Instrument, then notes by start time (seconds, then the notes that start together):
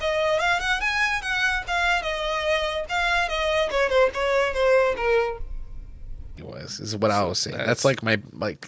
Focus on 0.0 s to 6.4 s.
violin
0.00 D#5
0.39 F5
0.59 F#5
0.80 G#5
1.21 F#5
1.67 F5
2.02 D#5
2.89 F5
3.28 D#5
3.70 C#5
3.89 C5
4.13 C#5
4.53 C5
4.96 A#4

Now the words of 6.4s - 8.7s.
it was. Is what I was saying. That's, that's- like my like